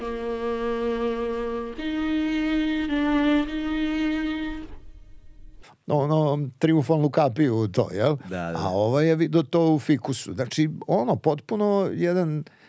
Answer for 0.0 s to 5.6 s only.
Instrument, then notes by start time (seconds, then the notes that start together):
viola
0.00 A#3
1.78 D#4
2.88 D4
3.47 D#4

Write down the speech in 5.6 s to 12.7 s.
ono, triumfalnu kapiju u to, jel? Da, da. A ovaj je vidio to u fikusu. Znači, ono, potpuno jedan